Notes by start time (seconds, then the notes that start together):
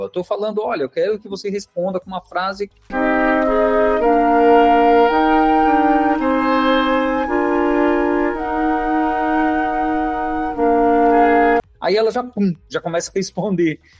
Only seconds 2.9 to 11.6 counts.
2.90 C4 D#4 G4 D#5
3.45 D#4 G#4
3.98 A#3 D4 A#4 F5
5.07 D#4 G5
5.65 D4
6.18 C4 C5 G#5
7.27 D4 F4 A#4
8.33 D#4 F#5
8.40 D#4
10.53 A#3 D4 F5
11.09 G#4